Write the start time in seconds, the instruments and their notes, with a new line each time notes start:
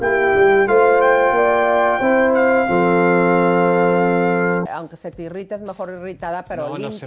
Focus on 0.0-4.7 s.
0.00 tuba A#3, trombone E4, horn G4, trumpet G5
0.35 tuba G3
0.67 tuba A3, trombone F4, horn C5, trumpet F5
1.01 trumpet G5
1.31 tuba A#3, horn D5
1.99 tuba C4, trombone E4, horn C5
2.33 trumpet F5
2.67 tuba F3, trombone C4, horn A4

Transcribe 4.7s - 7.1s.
aunque se te irrite, es mejor irritada, pero No, no se